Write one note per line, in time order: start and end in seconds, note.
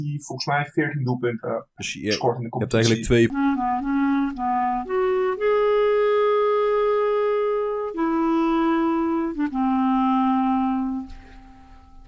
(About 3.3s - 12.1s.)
3.30 3.55 C#4
3.55 3.80 B3
3.80 4.32 C#4
4.34 4.85 B3
4.85 5.37 F#4
5.37 7.94 G#4
7.94 9.34 E4
9.34 9.47 D4
9.51 11.06 C4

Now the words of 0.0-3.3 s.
hij volgens mij 14 doelpunten Dus je, gescoord in de je hebt competitie. eigenlijk twee